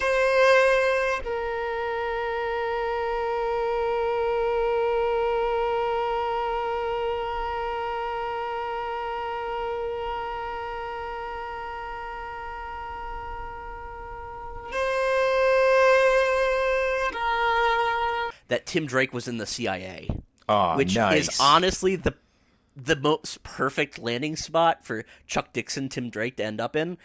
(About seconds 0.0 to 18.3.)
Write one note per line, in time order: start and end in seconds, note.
0.00 1.20 C5
1.24 14.72 A#4
14.72 17.12 C5
17.12 18.31 A#4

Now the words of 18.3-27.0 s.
that Tim Drake was in the CIA, Oh, which nice. is honestly the the most perfect landing spot for Chuck Dixon, Tim Drake to end up in.